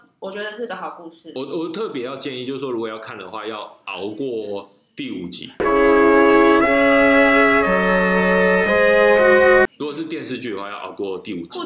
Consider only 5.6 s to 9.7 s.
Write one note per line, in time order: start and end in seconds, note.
5.60 6.61 C#3
5.60 6.63 E4
5.60 6.60 G#4
5.60 6.60 C#5
6.60 7.63 C#4
6.60 7.65 G#4
6.60 8.64 C#5
6.60 7.61 E5
7.61 8.65 F#3
7.61 8.67 A4
7.61 9.65 D#5
8.65 9.65 G#3
8.65 9.18 G#4
8.65 9.65 C5
9.18 9.65 F#4